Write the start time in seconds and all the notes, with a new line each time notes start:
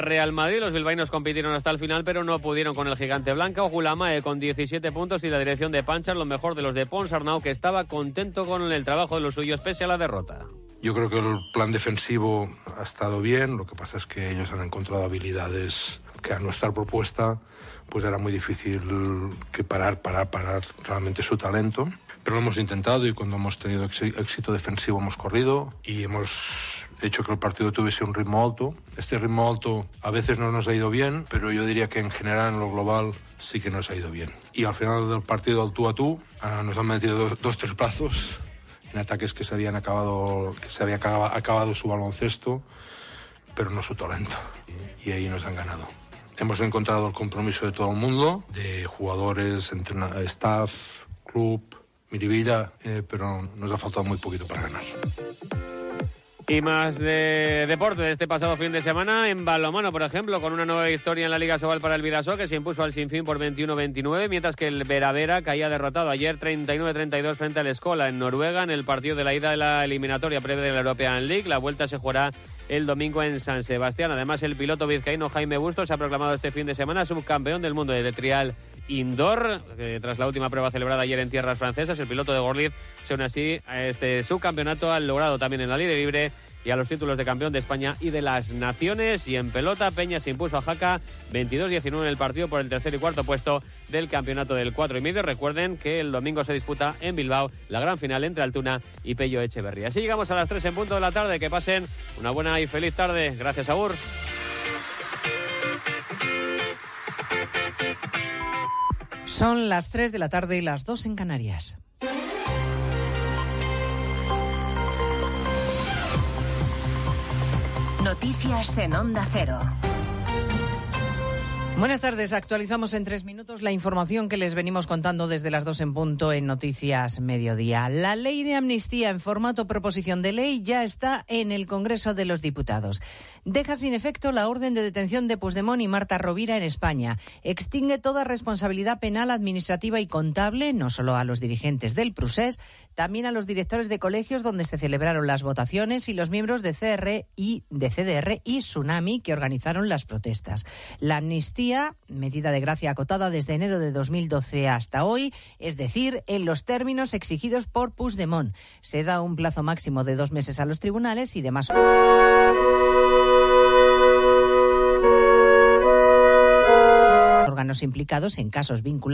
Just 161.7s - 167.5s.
161.70 A#3 F#4 C#5 F#5
162.53 B3 B4 D#5
165.01 A#3 C#5
165.79 B3 B4 D#5
166.62 A#3 G#4 F5
167.08 G#3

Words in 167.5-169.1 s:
órganos implicados en casos vinculados